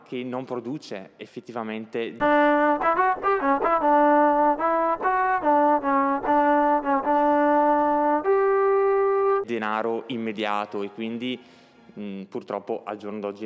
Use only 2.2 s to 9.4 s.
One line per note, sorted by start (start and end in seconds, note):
2.20 2.80 D4
2.82 2.96 E4
2.96 3.16 F#4
3.23 3.40 G4
3.40 3.60 C#4
3.63 3.81 E4
3.81 4.58 D4
4.58 4.98 E4
5.03 5.42 F#4
5.42 5.81 D4
5.81 6.21 C#4
6.26 6.83 D4
6.83 7.03 C#4
7.04 8.23 D4
8.23 9.44 G4